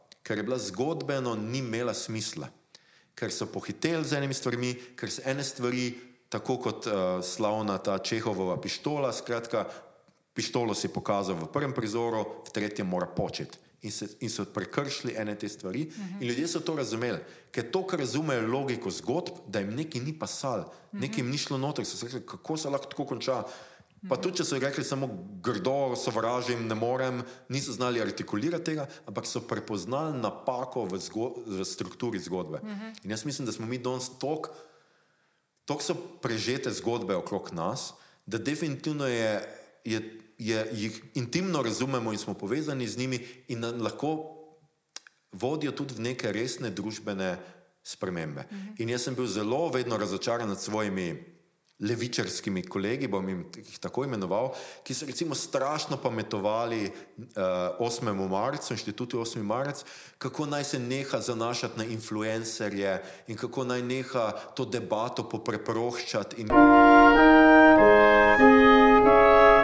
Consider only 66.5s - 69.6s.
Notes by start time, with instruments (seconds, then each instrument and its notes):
66.50 tuba D4, trombone F4, oboe A#4, clarinet F5
67.14 tuba D#4, trombone D#4, clarinet G5
67.76 tuba G#3, oboe C5, clarinet G#5
68.37 tuba C4, trombone G#4, oboe D#5
69.02 tuba C#4, oboe C#5, clarinet E5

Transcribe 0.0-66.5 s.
Ker je bila zgodbeno, ni imela smisla. Ker so pohiteli z enimi stvarmi, ker so ene stvari, tako kot uh, slavna ta Čehovova pištola, skratka, pištolo si pokazal v prvem prizoru, v tretjem mora početi in, se, in so prekršili ene te stvari. Uh -huh. In ljudje so to razumeli, ker to, kar razumejo logiko zgodb, da jim nekaj ni pasal, uh -huh. nekaj jim ni šlo noter, so rekli, kako se lahko tako konča. Pa tudi, če so rekli samo grdo, sovražim, ne morem, niso znali artikulirati tega, ampak so prepoznali napako v, v strukturi zgodbe. Uh -huh. In jaz mislim, da smo mi danes toliko, toliko so prežete zgodbe okrog nas, da definitivno je. je je, jih intimno razumemo in smo povezani z njimi, in lahko vodijo tudi v neke resne družbene spremembe. Mhm. In jaz sem bil zelo vedno razočaran nad svojimi levičarskimi kolegi, bom jih tako imenoval, ki so recimo strašno pametovali uh, 8. marcu, inštitutu 8. marec, kako naj se neha zanašati na influencerje in kako naj neha to debato popreproščati in